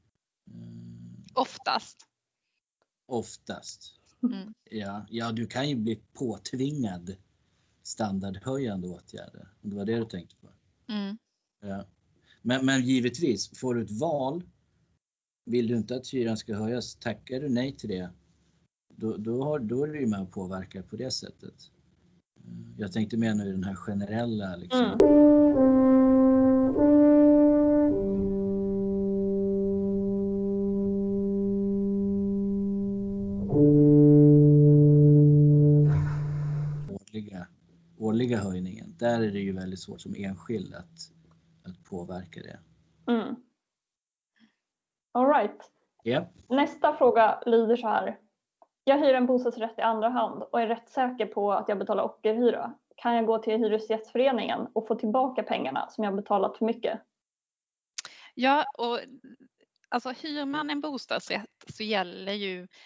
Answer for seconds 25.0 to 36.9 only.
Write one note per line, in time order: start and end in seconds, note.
25.00 25.53 D4
25.53 26.71 C4
26.76 27.89 D4
27.89 33.48 G3
33.51 35.87 D3